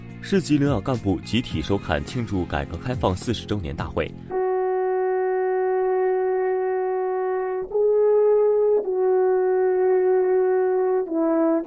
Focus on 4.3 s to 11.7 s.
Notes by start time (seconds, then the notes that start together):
4.30 F#4
7.71 G#4
8.83 F#4
11.06 E4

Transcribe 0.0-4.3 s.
市级领导干部集体收看庆祝改革开放四十周年大会，